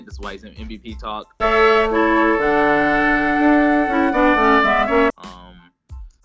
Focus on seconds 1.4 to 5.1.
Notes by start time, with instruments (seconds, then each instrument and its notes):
1.40 bassoon A3, clarinet A4, oboe C#5, flute E5
1.90 clarinet E4, oboe A4, flute C#5
2.38 bassoon D3, clarinet D4, flute F#5
3.39 bassoon D4
3.87 bassoon C#4, clarinet E4
4.12 bassoon B3, clarinet D4, oboe D5
4.35 bassoon A3, clarinet C#4
4.63 bassoon G#3, clarinet B3, flute E5
4.86 bassoon A#3, clarinet C#4, oboe C#5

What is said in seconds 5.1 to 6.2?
Um,